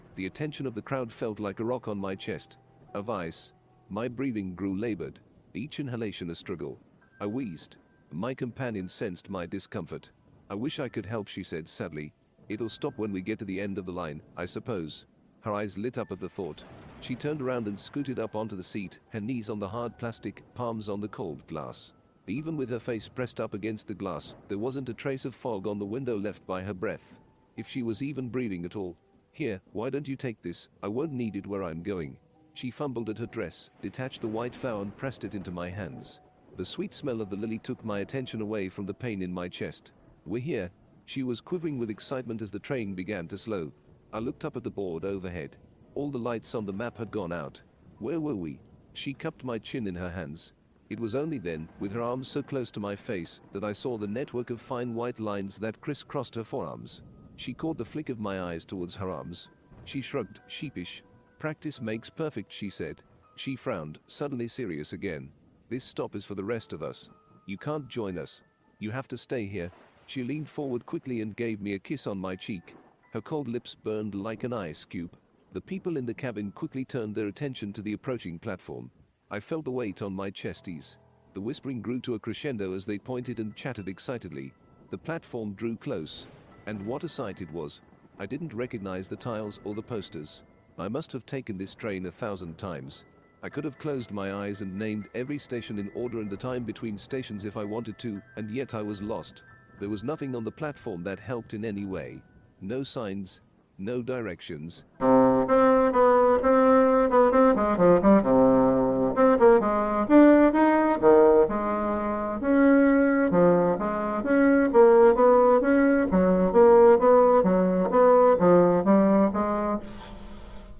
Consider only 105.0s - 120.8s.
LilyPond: \new Staff \with { instrumentName = "bassoon" } { \time 4/4 \tempo 4 = 130 c4 c'4 b4 c'4~ | c'8 b8 c'8 gis8 f8 g8 c4~ | c4 c'8 ais8 gis4 d'4 | dis'4 dis4 gis2 |
cis'2 f4 gis4 | cis'4 ais4 b4 cis'4 | fis4 ais4 b4 fis4 | b4 f4 g4 gis4 | }